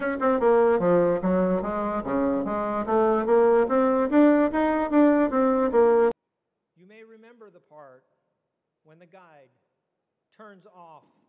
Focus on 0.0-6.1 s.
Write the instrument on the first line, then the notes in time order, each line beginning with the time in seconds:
bassoon
0.00 C#4
0.20 C4
0.40 A#3
0.79 F3
1.21 F#3
1.62 G#3
2.04 C#3
2.44 G#3
2.86 A3
3.26 A#3
3.68 C4
4.09 D4
4.52 D#4
4.90 D4
5.30 C4
5.71 A#3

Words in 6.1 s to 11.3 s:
you may remember the part when the guide turns off